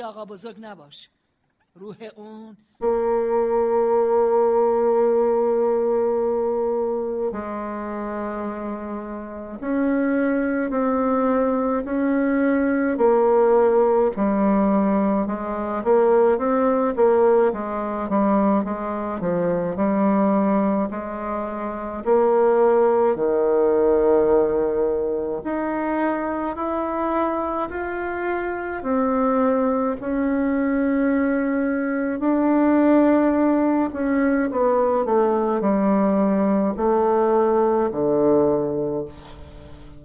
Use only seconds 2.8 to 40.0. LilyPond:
\new Staff \with { instrumentName = "bassoon" } { \time 4/4 \tempo 4 = 53 ais1 | gis2 cis'4 c'4 | cis'4 ais4 g4 gis8 ais8 | c'8 ais8 gis8 g8 gis8 f8 g4 |
gis4 ais4 dis2 | dis'4 e'4 f'4 c'4 | cis'2 d'4. cis'8 | b8 a8 g4 a4 d4 | }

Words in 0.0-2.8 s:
آقا بزرگ نباش. روح اون